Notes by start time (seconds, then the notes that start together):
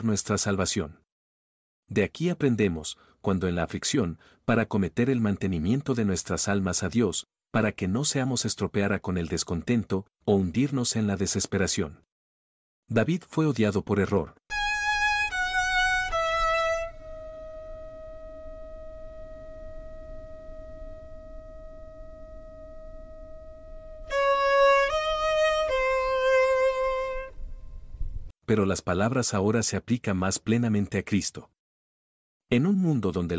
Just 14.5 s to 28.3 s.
14.50 G#5
15.30 F#5
16.11 E5
16.91 D#5
24.10 C#5
24.89 D#5
25.69 C5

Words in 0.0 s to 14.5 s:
nuestra salvación. De aquí aprendemos, cuando en la aflicción, para cometer el mantenimiento de nuestras almas a Dios, para que no seamos estropeara con el descontento, o hundirnos en la desesperación. David fue odiado por error,